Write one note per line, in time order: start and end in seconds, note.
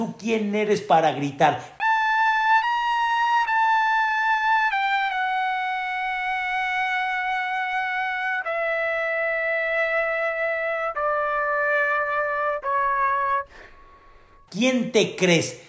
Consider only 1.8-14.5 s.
1.80 2.62 A5
2.62 3.46 A#5
3.46 4.71 A5
4.71 5.10 G5
5.10 8.43 F#5
8.45 10.95 E5
10.95 12.61 D5
12.62 13.46 C#5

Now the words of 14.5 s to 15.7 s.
¿Quién te crees?